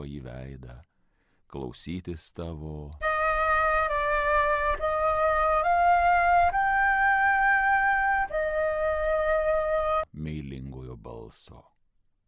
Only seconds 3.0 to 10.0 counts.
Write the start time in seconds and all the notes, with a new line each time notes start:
3.01 D#5
3.88 D5
4.79 D#5
5.63 F5
6.51 G5
8.29 D#5